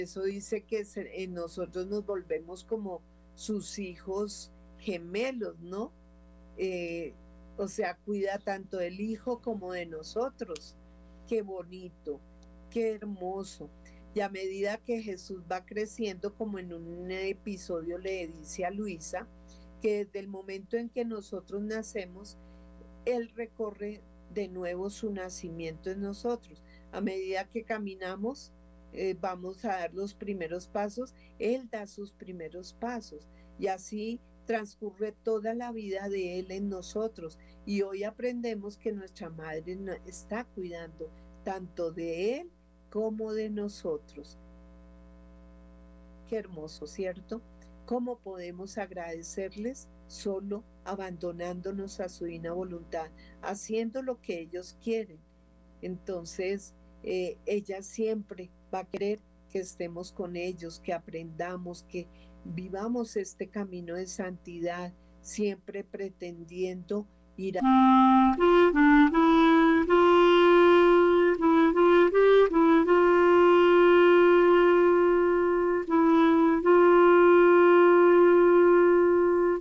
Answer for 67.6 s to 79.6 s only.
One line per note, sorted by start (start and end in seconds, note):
67.60 68.35 C4
68.37 68.72 F4
68.72 69.09 D4
69.10 69.85 E4
69.86 71.36 F4
71.38 71.72 E4
71.72 72.10 F4
72.11 72.48 G4
72.50 72.85 E4
72.85 75.85 F4
75.87 76.62 E4
76.62 79.60 F4